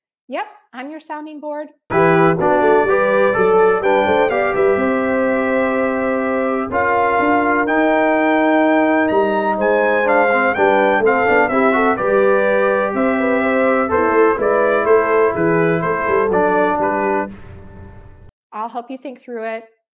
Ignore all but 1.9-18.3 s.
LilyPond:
<<
  \new Staff \with { instrumentName = "trumpet" } { \time 4/4 \tempo 4 = 125 b'4 d''2. | g''4 f''8 e''2~ e''8~ | e''2 f''2 | g''2. ais''4 |
gis''4 f''4 g''4 f''4 | e''4 d''2 e''4~ | e''4 c''4 d''4 c''4 | b'4 c''4 d''4 b'4 | }
  \new Staff \with { instrumentName = "horn" } { \time 4/4 g'4 fis'4 b'4 a'4 | b'8 c''8 d''8 b'8 c''2~ | c''2 ais'2~ | ais'1 |
c''2 b'4 a'4 | g'8 a'8 b'2 c''8 b'8 | c''4 e'4 b'4 a'4 | gis'4 a'2 g'4 | }
  \new Staff \with { instrumentName = "trombone" } { \time 4/4 e'4 d'4 g'4 a'4 | d'4 g'2.~ | g'2 f'2 | dis'1~ |
dis'4 d'8 c'8 d'4 c'8 d'8 | e'8 fis'8 g'2.~ | g'4 a'4 e'2~ | e'2 d'2 | }
  \new Staff \with { instrumentName = "tuba" } { \time 4/4 e4 b8 a8 g4 fis4 | g8 a8 b8 g8 c'2~ | c'2 cis'4 d'4 | dis'2. g4 |
gis2 g4 a8 b8 | c'4 g2 c'4~ | c'4 b8 a8 gis4 a4 | e4 a8 g8 fis4 g4 | }
>>